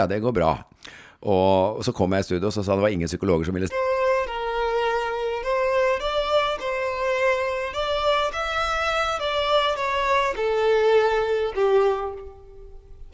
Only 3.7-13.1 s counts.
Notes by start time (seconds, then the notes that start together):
3.70 C5
4.26 A#4
5.43 C5
6.00 D5
6.60 C5
7.73 D5
8.33 E5
9.19 D5
9.76 C#5
10.36 A4
11.55 G4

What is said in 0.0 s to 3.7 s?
Ja, det går bra. Og så kom jeg i studio, og så sa det var ingen psykologer som ville